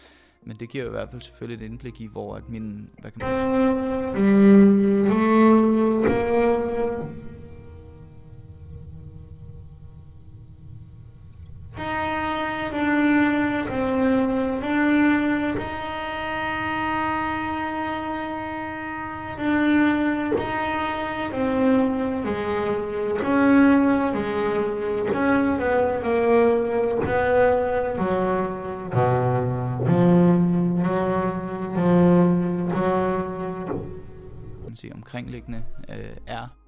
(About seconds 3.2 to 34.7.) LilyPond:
\new Staff \with { instrumentName = "double bass" } { \time 4/4 \tempo 4 = 63 c'4 g4 a4 ais4 | dis1~ | dis4 dis'4 d'4 c'4 | d'4 dis'2.~ |
dis'4 d'4 dis'4 c'4 | gis4 cis'4 gis4 cis'8 b8 | ais4 b4 fis4 b,4 | f4 fis4 f4 fis4 | }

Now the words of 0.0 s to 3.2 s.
men det giver i hvert fald selvfølgelig et indblik i, hvor at min, hvad kan